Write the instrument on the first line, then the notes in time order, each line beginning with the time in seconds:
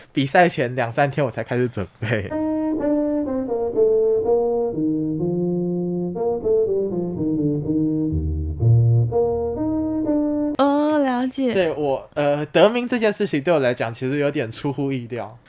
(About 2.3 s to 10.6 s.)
tuba
2.30 D#4
2.79 D4
3.26 C4
3.47 A#3
3.75 A3
4.24 A#3
4.73 D#3
5.19 F3
6.15 A#3
6.43 A3
6.66 G3
6.91 F3
7.16 D#3
7.36 D3
7.64 D#3
8.11 D#2
8.59 A#2
9.11 A#3
9.55 D#4
10.05 D4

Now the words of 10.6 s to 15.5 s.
哦，了解。对我呃得名这件事情对我来讲其实有点出乎意料。